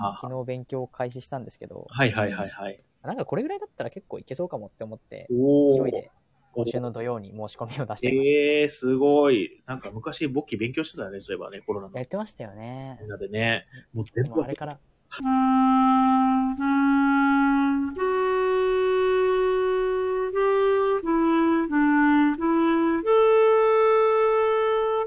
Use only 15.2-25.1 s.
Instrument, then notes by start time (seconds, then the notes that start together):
clarinet
15.20 C4
16.55 C#4
17.95 F#4
20.32 G4
21.02 E4
21.67 D4
22.37 E4
23.03 A4